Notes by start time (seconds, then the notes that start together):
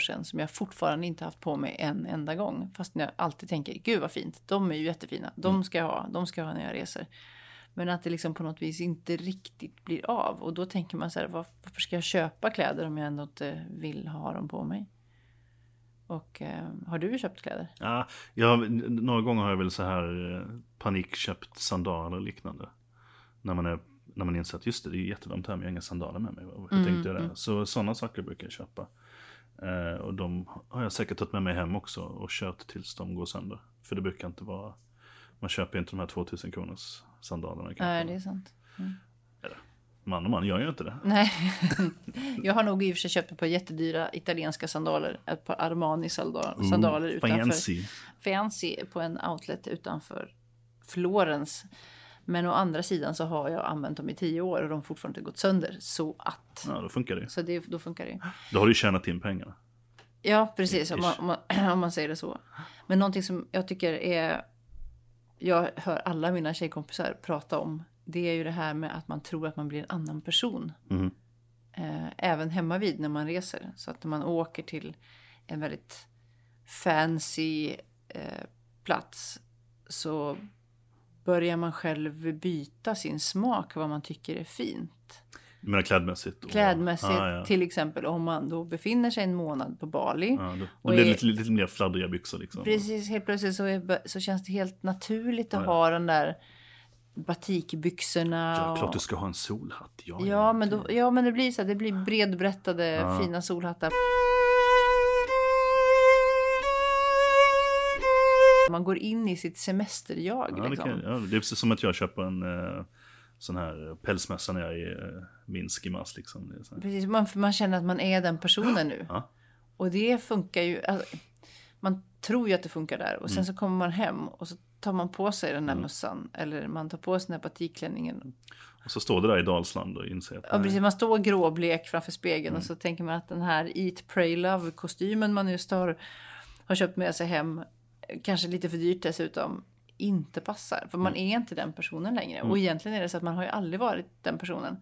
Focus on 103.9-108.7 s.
103.90 B4
105.27 C5
106.62 C#5
108.01 C5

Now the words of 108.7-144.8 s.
Man går in i sitt semesterjag. Ja, det, liksom. kan, ja, det är precis som att jag köper en eh, sån här pälsmössa när jag är i eh, Minsk i mars. Liksom. Det. Precis, man, man känner att man är den personen nu. Ja. Och det funkar ju. Alltså, man tror ju att det funkar där. Och sen Mm. så kommer man hem och så tar man på sig den där mössan. Eller man tar på sig den här batikklänningen. Och så står det där i Dalsland och inser att Ja, precis. Man står gråblek framför spegeln Mm. och så tänker man att den här Eat, Pray, Love-kostymen man just har, har köpt med sig hem, kanske lite för dyrt dessutom, inte passar. För man Mm. är inte den personen längre. Och egentligen är det så att man har ju aldrig varit den personen.